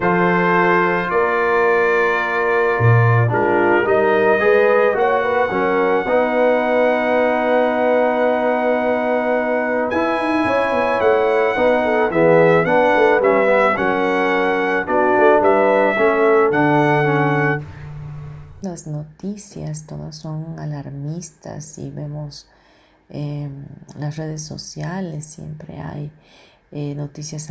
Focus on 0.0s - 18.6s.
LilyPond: <<
  \new Staff \with { instrumentName = "trumpet" } { \time 4/4 \tempo 4 = 109 c''2 d''2~ | d''2 ais'4 dis''4~ | dis''4 fis''2.~ | fis''1~ |
fis''2 gis''2 | fis''2 e''4 fis''4 | e''4 fis''2 d''4 | e''2 fis''2 | }
  \new Staff \with { instrumentName = "horn" } { \time 4/4 a'2 ais'2~ | ais'2 f'4 ais'4 | b'4 cis''8 b'8 ais'4 b'4~ | b'1~ |
b'2. cis''4~ | cis''4 b'8 a'8 gis'4 b'4~ | b'4 ais'2 fis'4 | b'4 a'2. | }
  \new Staff \with { instrumentName = "trombone" } { \time 4/4 f'1~ | f'2 d'4 dis'4 | gis'4 fis'4 cis'4 dis'4~ | dis'1~ |
dis'2 e'2~ | e'4 dis'4 b4 d'4 | cis'8 b8 cis'2 d'4~ | d'4 cis'4 d'4 cis'4 | }
  \new Staff \with { instrumentName = "tuba" } { \time 4/4 f2 ais2~ | ais4 ais,4 gis4 g4 | gis4 ais4 fis4 b4~ | b1~ |
b2 e'8 dis'8 cis'8 b8 | a4 b4 e4 b8 a8 | g4 fis2 b8 a8 | g4 a4 d2 | }
>>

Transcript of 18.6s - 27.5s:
las noticias, todas son alarmistas y vemos em, las redes sociales, siempre hay eh, noticias